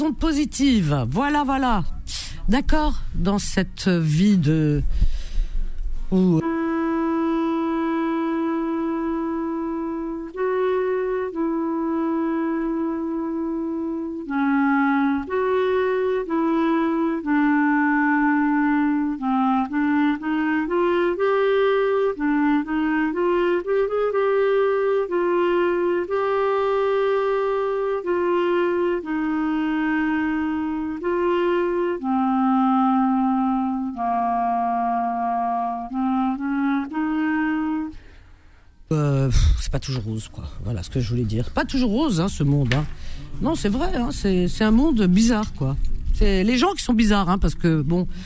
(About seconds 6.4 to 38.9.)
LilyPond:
\new Staff \with { instrumentName = "clarinet" } { \time 4/4 \tempo 4 = 61 e'1 | fis'4 e'2. | cis'4 fis'4 e'4 d'4~ | d'4 c'8 d'8 dis'8 f'8 g'4 |
d'8 dis'8 f'8 g'16 gis'16 g'4 f'4 | g'2 f'4 dis'4~ | dis'4 f'4 c'2 | ais2 c'8 cis'8 dis'4 | }